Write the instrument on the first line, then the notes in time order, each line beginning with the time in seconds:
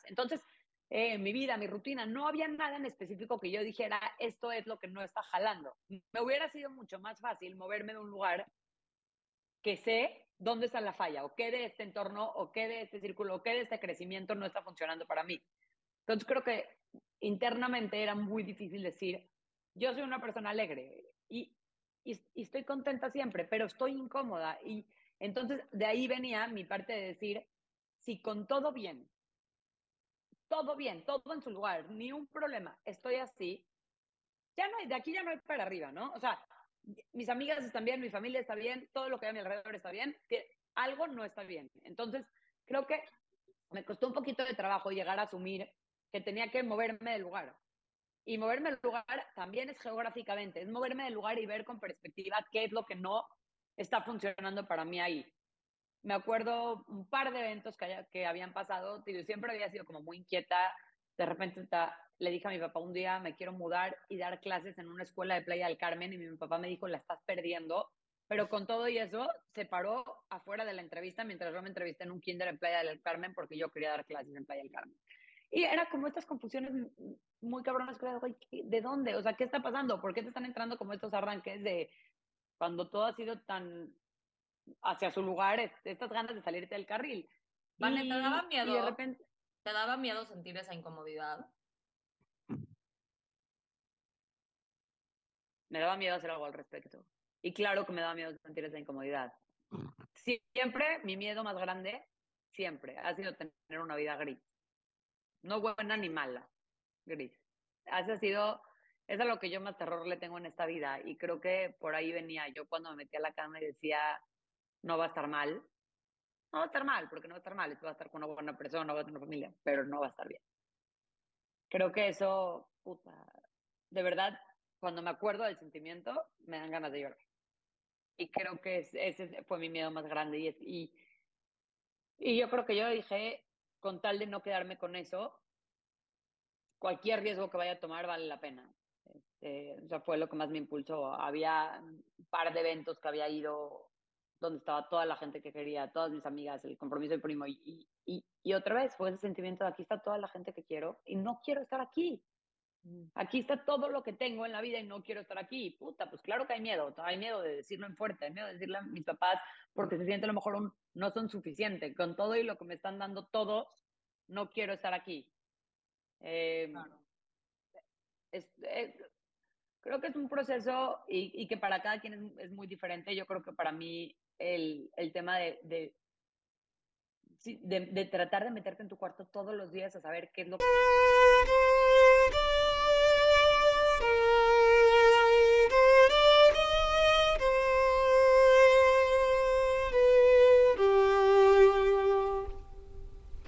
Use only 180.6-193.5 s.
violin
180.60 B4
181.46 C5
182.32 D5
184.00 A#4
185.69 C5
186.09 D5
186.53 D#5
187.38 C5
189.91 B4
190.76 G4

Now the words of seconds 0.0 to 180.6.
Entonces, eh, mi vida, mi rutina, no había nada en específico que yo dijera, esto es lo que no está jalando. Me hubiera sido mucho más fácil moverme de un lugar que sé dónde está la falla, o qué de este entorno, o qué de este círculo, o qué de este crecimiento no está funcionando para mí. Entonces creo que internamente era muy difícil decir, yo soy una persona alegre y, y, y estoy contenta siempre, pero estoy incómoda. Y entonces de ahí venía mi parte de decir, si con todo bien, todo bien, todo en su lugar, ni un problema, estoy así, ya no hay, de aquí ya no hay para arriba, ¿no? O sea, mis amigas están bien, mi familia está bien, todo lo que hay a mi alrededor está bien, que algo no está bien. Entonces, creo que me costó un poquito de trabajo llegar a asumir que tenía que moverme del lugar. Y moverme del lugar también es geográficamente, es moverme del lugar y ver con perspectiva qué es lo que no está funcionando para mí ahí. Me acuerdo un par de eventos que, haya, que habían pasado, siempre había sido como muy inquieta, de repente le dije a mi papá un día, me quiero mudar y dar clases en una escuela de Playa del Carmen y mi papá me dijo, la estás perdiendo, pero con todo y eso se paró afuera de la entrevista mientras yo me entrevisté en un kinder en Playa del Carmen porque yo quería dar clases en Playa del Carmen. Y era como estas confusiones muy cabronas, que era, ¿de dónde? O sea, ¿qué está pasando? ¿Por qué te están entrando como estos arranques de cuando todo ha sido tan hacia su lugar, estas ganas de salirte del carril? Vale, y, ¿te daba miedo? Y de repente, ¿Te daba miedo sentir esa incomodidad? Me daba miedo hacer algo al respecto. Y claro que me daba miedo sentir esa incomodidad. Siempre mi miedo más grande, siempre, ha sido tener una vida gris. No buena ni mala, gris. Ese ha sido, es lo que yo más terror le tengo en esta vida. Y creo que por ahí venía yo cuando me metí a la cama y decía, no va a estar mal. No va a estar mal, porque no va a estar mal. Va a estar con una buena persona, va a tener una familia, pero no va a estar bien. Creo que eso, puta, de verdad, cuando me acuerdo del sentimiento, me dan ganas de llorar. Y creo que es, ese fue mi miedo más grande. Y, yo creo que yo dije, con tal de no quedarme con eso, cualquier riesgo que vaya a tomar vale la pena. Este, o sea, fue lo que más me impulsó. Había un par de eventos que había ido donde estaba toda la gente que quería, todas mis amigas, el compromiso del primo. Y, y, y otra vez fue ese sentimiento de aquí está toda la gente que quiero y no quiero estar aquí. Aquí está todo lo que tengo en la vida y no quiero estar aquí. Puta, pues claro que hay miedo. Hay miedo de decirlo en fuerte, hay miedo de decirle a mis papás porque se siente a lo mejor un, no son suficientes. Con todo y lo que me están dando todos, no quiero estar aquí. Eh, Claro. es, es- creo que es un proceso y, y que para cada quien es, es muy diferente. Yo creo que para mí el, el tema de, de, de, tratar de meterte en tu cuarto todos los días a saber qué es lo